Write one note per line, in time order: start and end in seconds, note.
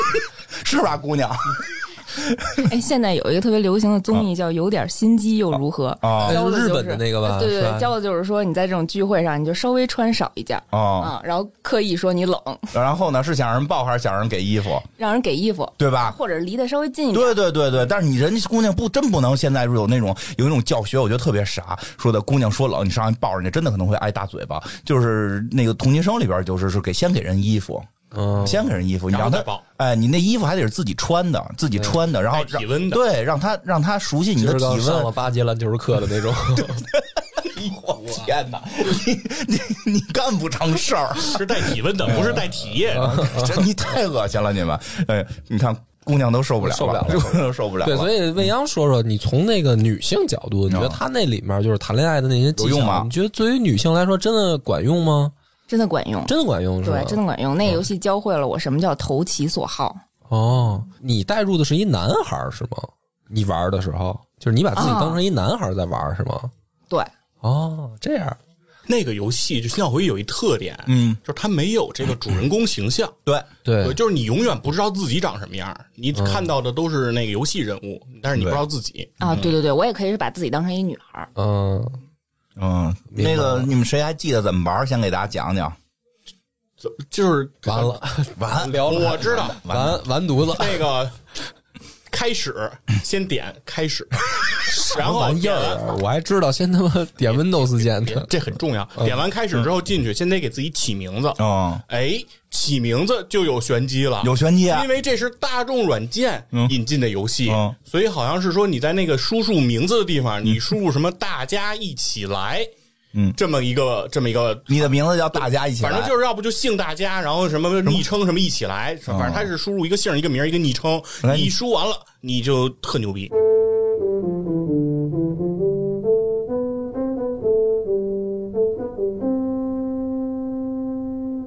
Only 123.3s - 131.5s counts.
123.31 123.99 A3
123.99 124.22 G3
124.22 124.44 F3
124.45 124.66 E3
124.66 125.11 D3
125.12 125.35 E3
125.38 125.58 F3
125.58 126.02 G3
126.02 126.48 A3
126.48 126.93 B3
126.94 127.16 C4
127.17 127.39 B3
127.42 127.85 A3
127.85 128.53 G3
128.53 128.76 A3
128.78 128.97 B3
128.97 129.19 G3
129.20 131.47 C4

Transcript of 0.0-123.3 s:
是吧，姑娘？哎，现在有一个特别流行的综艺叫《有点心机又如何》啊教的就是日本的那个吧对对对，教的就是说你在这种聚会上，你就稍微穿少一件啊，然后刻意说你冷，然后呢是想让人抱还是想让人给衣服，让人给衣服，对吧？或者离得稍微近一点。对对对对，但是你人家姑娘不真不能现在有那种有一种教学，我觉得特别傻，说的姑娘说冷，你上去抱人家，真的可能会挨大嘴巴。就是那个同级生里边，就是是给先给人衣服，嗯，先给人衣服，你让他然后再抱。哎，你那衣服还得是自己穿的，自己穿的，然后体温的。对，让他让他熟悉你的体今儿刚上了温。八节篮球课的那种，我天哪，你你你干不成事儿，是带体温的，不是带体液你太恶心了，你们。哎，你看姑娘都受不了受不了了。姑娘都受不了了。对，所以未央说说，你从那个女性角度，你觉得她那里面就是谈恋爱的那些技有用吗？巧，你觉得对于女性来说真的管用吗？真的管用，真的管用是吧？对，真的管用。那个游戏教会了我什么叫投其所好。哦，你带入的是一男孩儿是吗？你玩的时候，就是你把自己当成一男孩儿在玩是吗？对，哦，这样，那个游戏就《心跳回忆》有一特点，嗯，就是它没有这个主人公形象。对，对，就是你永远不知道自己长什么样，你看到的都是那个游戏人物，但是你不知道自己。啊，对对对，我也可以是把自己当成一女孩儿。嗯，嗯，那个你们谁还记得怎么玩？先给大家讲讲。就是完了，完。聊了，我知道。完完犊子，那个开始先点开始，然后玩意点完。儿，我还知道先他妈点 Windows 键，这很重要。点完开始之后进去，先得给自己起名字。嗯，哎，起名字就有玄机了，有玄机啊。因为这是大众软件引进的游戏，嗯。所以好像是说你在那个输入名字的地方，你输入什么“大家一起来”，嗯。这么一个这么一个。你的名字叫大家一起来，反正就是要不就姓大家，然后什么昵称什么一起来，反正他是输入一个姓一个名一个昵称，哎你一输完了你就特牛逼。